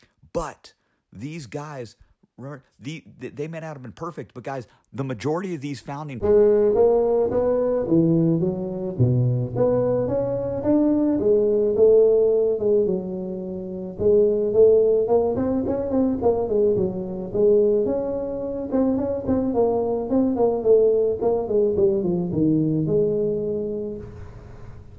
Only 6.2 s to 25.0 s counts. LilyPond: \new Staff \with { instrumentName = "tuba" } { \time 4/4 \tempo 4 = 108 gis4 ais4 b4 e4 | fis4 b,4 b4 cis'4 | d'4 gis4 a4. gis8 | fis2 gis4 a4 |
ais8 c'8 cis'8 c'8 ais8 gis8 fis4 | gis4 cis'4. c'8 cis'8 c'8 | ais4 c'8 ais8 a4 ais8 gis8 | g8 f8 dis4 gis2 | }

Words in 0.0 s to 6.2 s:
But these guys Remember, the, they may not have been perfect, but guys, the majority of these founding